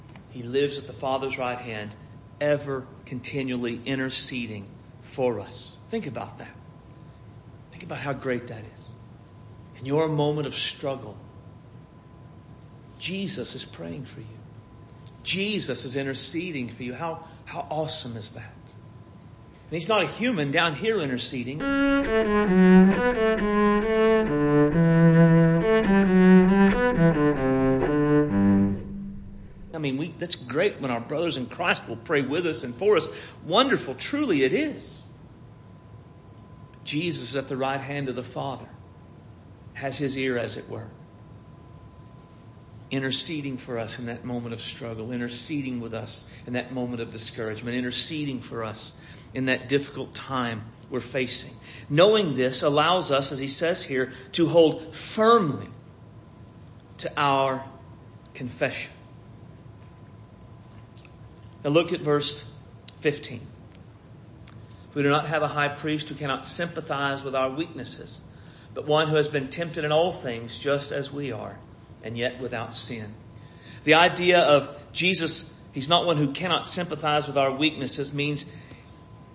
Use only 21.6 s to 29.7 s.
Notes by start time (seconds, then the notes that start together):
21.60 C#4
22.06 A3
22.25 G#3
22.47 F#3
22.96 B3
23.15 A3
23.40 G#3
23.82 A3
24.27 D3
24.73 E3
25.61 A3
25.85 G3
26.06 F#3
26.49 G3
26.73 B3
26.96 E3
27.15 D3
27.35 C3
27.86 D3
28.29 G2